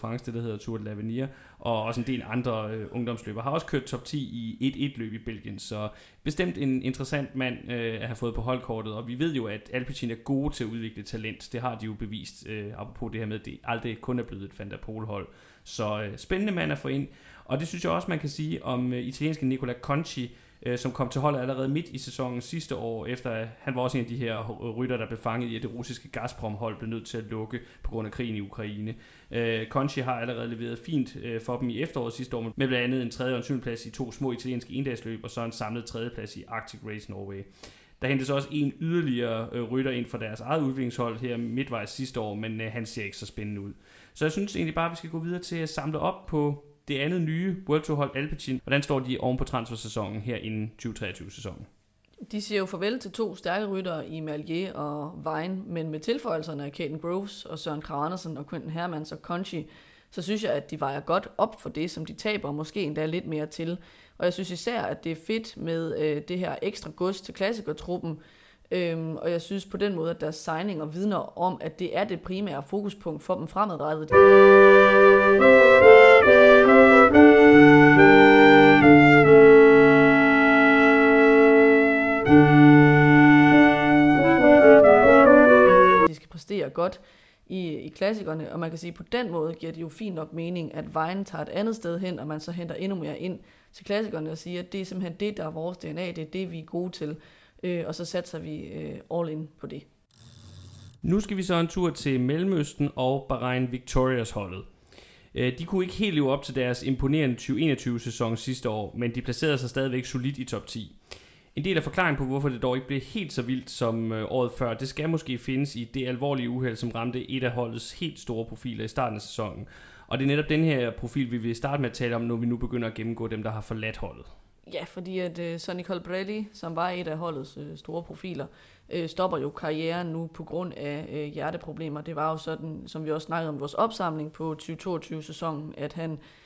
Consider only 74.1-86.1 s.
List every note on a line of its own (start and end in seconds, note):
74.10 75.37 G3
74.10 75.83 G4
74.10 75.37 B4
74.10 75.40 D5
75.37 75.58 C4
75.37 76.24 C5
75.37 75.81 E5
75.58 75.80 B3
75.81 76.24 A3
75.81 76.25 A4
75.81 76.21 F5
76.21 76.64 B3
76.21 77.08 G4
76.21 76.64 D5
76.21 76.67 D5
76.64 77.07 C4
76.64 76.89 C5
76.64 77.09 E5
76.89 77.10 B4
77.08 79.22 D4
77.08 77.52 D4
77.08 77.96 A4
77.08 77.98 F#5
77.52 77.94 D3
77.94 78.80 G3
77.94 78.82 A#4
77.94 78.82 G5
78.81 79.24 D3
78.81 84.39 A4
78.81 79.24 F5
79.22 82.24 A3
79.22 82.22 C#4
79.22 82.24 E5
82.25 83.50 D3
82.25 84.19 D4
82.25 84.82 F#5
83.50 84.15 D4
84.16 84.37 C#4
84.16 84.39 E4
84.37 84.59 B3
84.37 84.59 D4
84.37 85.00 D5
84.59 84.80 A3
84.59 84.80 C#4
84.80 85.02 G#3
84.80 85.05 B3
84.80 85.25 E5
85.00 85.23 A#3
85.00 85.26 C#4
85.00 85.43 C#5
85.23 85.66 B3
85.23 85.46 D4
85.23 85.67 D5
85.46 85.99 F#4
85.46 85.89 B4
85.66 86.07 F#3
85.66 86.07 C#5
85.90 86.07 A#4
85.99 86.07 E4